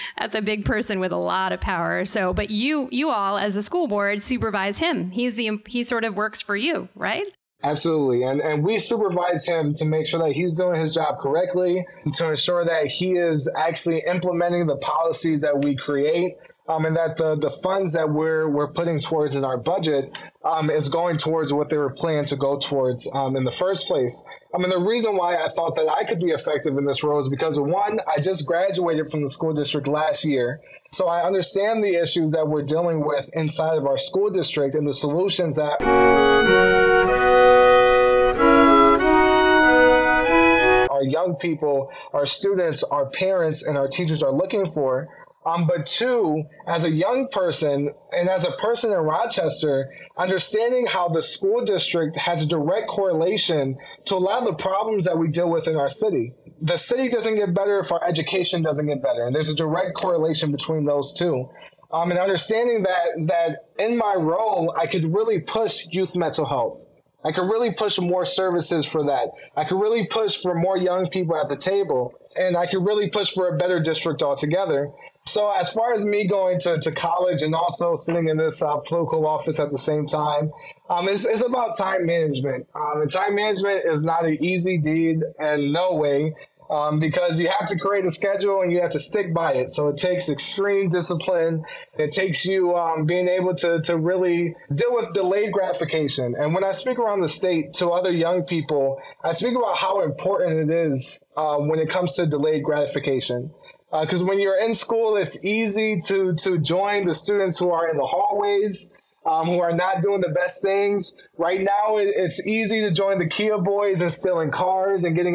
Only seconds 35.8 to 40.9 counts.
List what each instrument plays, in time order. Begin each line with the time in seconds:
35.80 double bass A#3, saxophone C#4, clarinet F#4, oboe F#5
36.13 clarinet G#4
36.43 double bass F#3, saxophone F#4, clarinet A#4
37.06 double bass B3, clarinet B4, oboe D#5
38.35 double bass C#4, saxophone E4, clarinet A#4, oboe E5
38.67 clarinet G#4
38.96 double bass D#4, saxophone D#4, clarinet F#4, oboe F#5
39.62 double bass B3, clarinet B4
40.23 double bass E4, saxophone E4, oboe G#5
40.57 double bass D#4, saxophone F#4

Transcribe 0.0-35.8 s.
that's a big person with a lot of power. So, but you you all as a school board supervise him. He's the he sort of works for you, right? Absolutely. And and we supervise him to make sure that he's doing his job correctly, to ensure that he is actually implementing the policies that we create um, and that the, the funds that we're we're putting towards in our budget um, is going towards what they were planned to go towards um, in the first place. I mean, the reason why I thought that I could be effective in this role is because one, I just graduated from the school district last year, so I understand the issues that we're dealing with inside of our school district and the solutions that